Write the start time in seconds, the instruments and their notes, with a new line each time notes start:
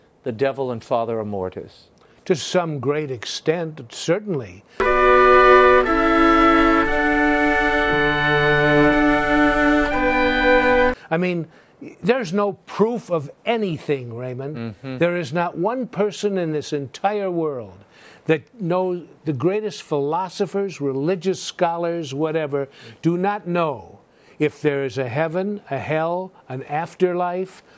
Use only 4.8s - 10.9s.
4.80 cello B3, viola F#4, trumpet B4, oboe D5
5.84 cello C#4, viola E4, trumpet A4, oboe E5
6.86 cello D4, viola D4, oboe F#5
7.91 cello D3
8.93 cello D4
9.89 cello B3, trumpet B4, oboe G5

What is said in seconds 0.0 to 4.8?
The Devil and Father Amorth, is? to some great extent, certainly.